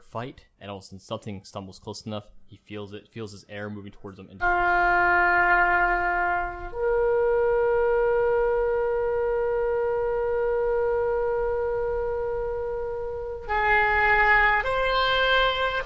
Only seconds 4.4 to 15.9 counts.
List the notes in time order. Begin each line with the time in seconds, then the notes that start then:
4.40 F4
6.72 A#4
13.47 G#4
14.64 C5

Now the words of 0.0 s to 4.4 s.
fight, and all of a sudden something stumbles close enough. He feels it, feels his air moving towards him, and